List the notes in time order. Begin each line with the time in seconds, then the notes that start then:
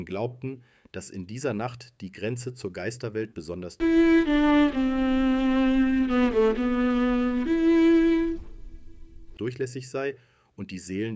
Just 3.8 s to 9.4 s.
3.80 E4
4.25 D4
4.73 C4
6.09 B3
6.32 A3
6.56 B3
7.45 E4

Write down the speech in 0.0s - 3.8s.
glaubten, dass in dieser Nacht die Grenze zur Geisterwelt besonders